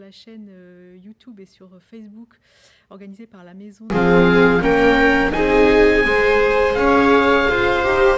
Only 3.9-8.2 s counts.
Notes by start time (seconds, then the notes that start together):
3.90 F3 C4 G#4 F5
4.60 A#3 C#4 A#4 G5
5.31 C4 D#4 G#4 G#5
6.04 G#3 G#4 C5
6.74 C#4 C#5 F5
7.49 F4 C5
7.83 D#4 G4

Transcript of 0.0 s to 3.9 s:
la chaîne euh, YouTube et sur Facebook organisés par la Maison